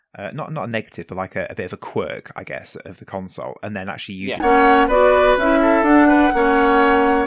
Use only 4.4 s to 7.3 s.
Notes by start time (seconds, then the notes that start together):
4.40 A#3 C#4 C#5 F#5
4.87 B3 F#4 B4 D5
5.37 C#4 E4 E5
5.61 A4
5.82 D4 F#5
6.08 B4
6.33 A#3 C#4 C#5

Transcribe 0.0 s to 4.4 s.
uh, not not a negative, but like a, a bit of a quirk, I guess, of the console, and then actually use Yeah.